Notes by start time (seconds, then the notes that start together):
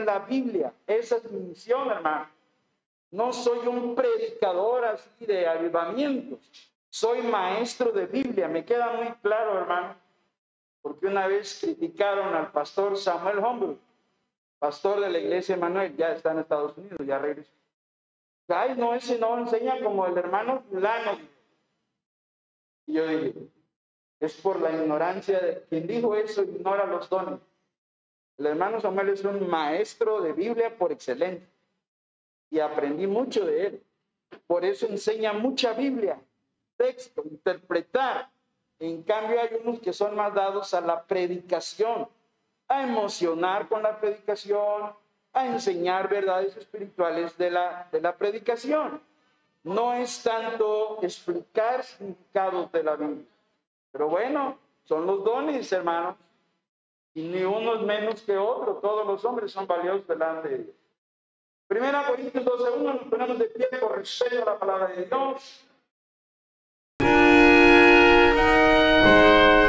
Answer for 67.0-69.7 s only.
67.00 D4 F4 A#4 G#5
68.34 D#4 F#5
69.03 G#3 C5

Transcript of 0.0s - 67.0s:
la Biblia. Esa es mi misión, hermano. No soy un predicador así de avivamientos. Soy maestro de Biblia. Me queda muy claro, hermano, porque una vez criticaron al pastor Samuel Humboldt, pastor de la iglesia Manuel, ya está en Estados Unidos, ya regresó. Ay, no, ese no enseña como el hermano fulano. Y yo dije, es por la ignorancia de quien dijo eso, ignora los dones. El hermano Samuel es un maestro de Biblia por excelencia y aprendí mucho de él. Por eso enseña mucha Biblia, texto, interpretar. En cambio hay unos que son más dados a la predicación, a emocionar con la predicación, a enseñar verdades espirituales de la, de la predicación no es tanto explicar significados de la Biblia. Pero bueno, son los dones, hermanos. Y ni uno es menos que otro. Todos los hombres son valiosos delante de Dios. Primera Corintios 12.1 nos ponemos de pie por respeto a la palabra de Dios.